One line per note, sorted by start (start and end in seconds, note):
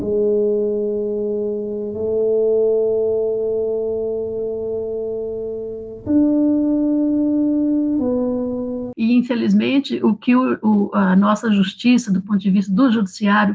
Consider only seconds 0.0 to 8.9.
0.00 1.94 G#3
1.94 6.05 A3
6.06 7.99 D4
7.99 8.93 B3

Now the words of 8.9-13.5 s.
E, infelizmente, o que o, o, a nossa justiça, do ponto de vista do judiciário,